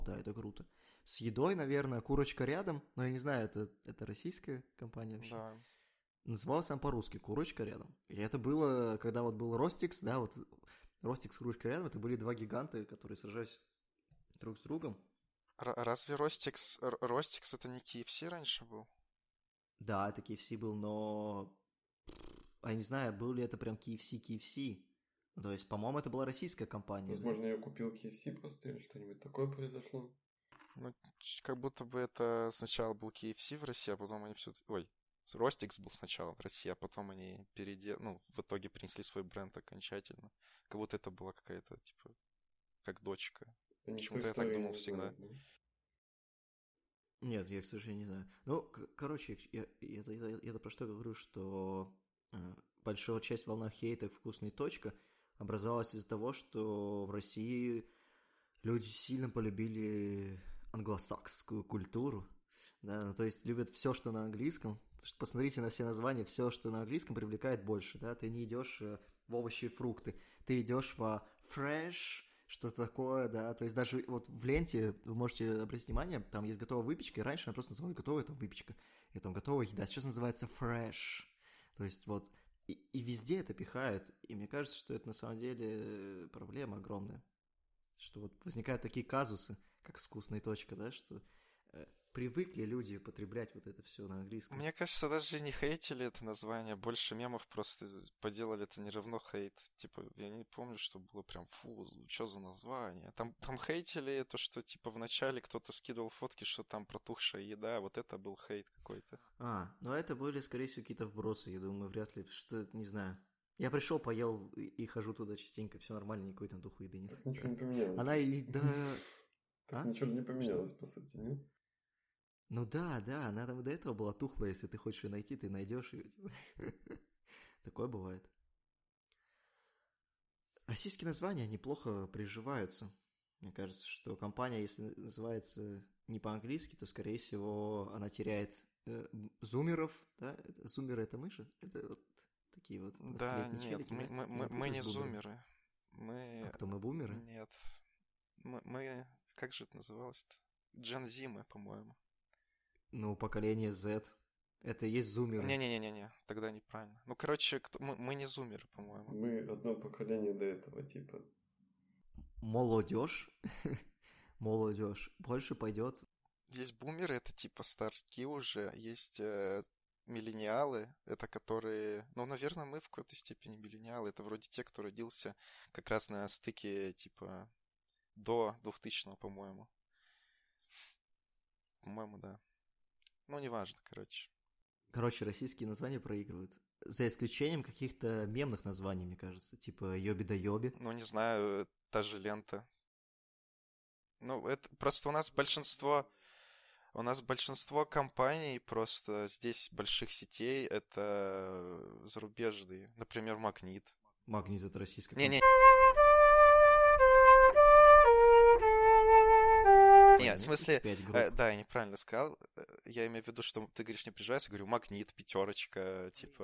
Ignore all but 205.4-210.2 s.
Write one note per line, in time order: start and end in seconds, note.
205.40 205.93 C5
205.95 206.98 D5
206.98 207.51 C5
207.55 208.04 D5
208.04 208.57 A#4
208.60 209.64 A4
209.64 210.17 G4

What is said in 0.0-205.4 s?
да, это круто. С едой, наверное, курочка рядом, но я не знаю, это, это российская компания вообще. Да. Называлась она по-русски, курочка рядом. И это было, когда вот был Ростикс, да, вот Ростикс, курочка рядом, это были два гиганта, которые сражались друг с другом. Р- разве Ростикс, Ростикс это не KFC раньше был? Да, это KFC был, но... Я не знаю, был ли это прям KFC, KFC. То есть, по-моему, это была российская компания. Возможно, да? я купил KFC просто или что-нибудь такое произошло. Ну, как будто бы это сначала был KFC в России, а потом они все... Ой, Ростикс был сначала в России, а потом они передел... Ну, в итоге принесли свой бренд окончательно. Как будто это была какая-то, типа, как дочка. Почему-то я так думал всегда. Знаю, да? Нет, я, к сожалению, не знаю. Ну, короче, я, я, я, я, я про что говорю, что э, большая часть волна хейта «Вкусная точка» образовалась из-за того, что в России люди сильно полюбили англосаксскую культуру, да, ну, то есть любят все, что на английском. Что посмотрите на все названия, все, что на английском, привлекает больше, да. Ты не идешь э, в овощи и фрукты, ты идешь во fresh, что-то такое, да. То есть даже вот в ленте вы можете обратить внимание, там есть готовая выпечка, и раньше она просто называлась готовая там выпечка, и там готовая еда. Сейчас называется fresh. То есть вот и, и везде это пихают. И мне кажется, что это на самом деле проблема огромная. Что вот возникают такие казусы, как вкусная точка, да, что э, привыкли люди употреблять вот это все на английском. Мне кажется, даже не хейтили это название, больше мемов просто поделали это не равно хейт. Типа, я не помню, что было прям фу, что за название. Там, там хейтили то, что типа вначале кто-то скидывал фотки, что там протухшая еда, вот это был хейт какой-то. А, ну это были, скорее всего, какие-то вбросы, я думаю, вряд ли, что, не знаю. Я пришел, поел и хожу туда частенько, все нормально, никакой там духу еды нет. Так ничего не поменялось. Она и да. Так а? ничего не поменялось, по сути, нет? Ну да, да, она там до этого была тухлая, если ты хочешь ее найти, ты найдешь ее. Такое бывает. Российские названия неплохо приживаются. Мне кажется, что компания, если называется не по-английски, то, скорее всего, она теряет э, зумеров, да? Это, зумеры— это мыши? Это вот такие вот... Да, нет, челики, мы, мы, мы, мы не зумеры. Мы... А кто, мы бумеры? Нет. Мы, мы... Как же это называлось-то? Джензимы, по-моему. Ну, поколение Z. Это и есть зумеры. Не-не-не-не, тогда неправильно. Ну, короче, кто... мы, мы не зумеры, по-моему. Мы одно поколение до этого типа. Молодежь. Молодежь. Больше пойдет. Есть бумеры, это типа старки уже. Есть э, миллениалы, это которые... Ну, наверное, мы в какой-то степени миллениалы. Это вроде те, кто родился как раз на стыке, типа, до 2000 по-моему. По-моему, да. Ну, неважно, короче. Короче, российские названия проигрывают. За исключением каких-то мемных названий, мне кажется. Типа Йоби да Йоби. Ну, не знаю, та же лента. Ну, это просто у нас большинство... У нас большинство компаний просто здесь больших сетей это зарубежные. Например, Магнит. Магнит это российская не, компания.